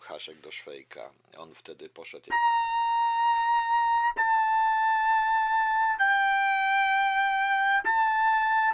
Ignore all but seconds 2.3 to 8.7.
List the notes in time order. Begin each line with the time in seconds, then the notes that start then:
2.30 A#5
4.16 A5
5.98 G5
7.84 A5